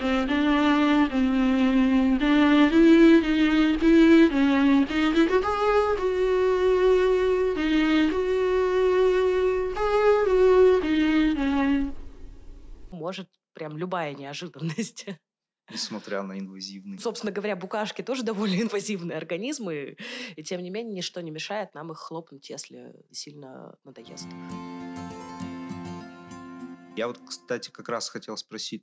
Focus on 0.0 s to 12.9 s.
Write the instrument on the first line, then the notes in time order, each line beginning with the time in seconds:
viola
0.00 C4
0.28 D4
1.10 C4
2.20 D4
2.71 E4
3.21 D#4
3.81 E4
4.30 C#4
4.89 D#4
5.14 E4
5.28 F#4
5.43 G#4
5.98 F#4
7.56 D#4
8.11 F#4
9.75 G#4
10.26 F#4
10.82 D#4
11.35 C#4